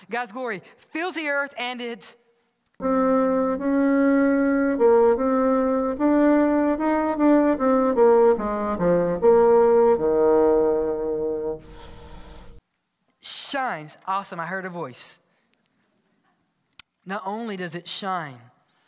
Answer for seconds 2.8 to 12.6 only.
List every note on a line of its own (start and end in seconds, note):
2.80 3.58 C4
3.58 4.78 C#4
4.78 5.16 A#3
5.16 5.96 C4
5.98 6.78 D4
6.78 7.17 D#4
7.17 7.57 D4
7.58 7.95 C4
7.95 8.35 A#3
8.37 8.77 G#3
8.78 9.18 F3
9.21 9.97 A#3
9.97 11.57 D#3